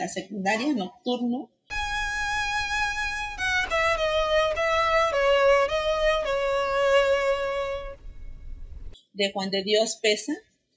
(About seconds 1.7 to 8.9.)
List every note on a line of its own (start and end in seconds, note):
1.70 3.37 G#5
3.37 3.66 F#5
3.70 3.97 E5
3.97 4.54 D#5
4.56 5.12 E5
5.12 5.68 C#5
5.68 6.24 D#5
6.24 7.94 C#5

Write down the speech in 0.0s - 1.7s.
la secundaria, Nocturno,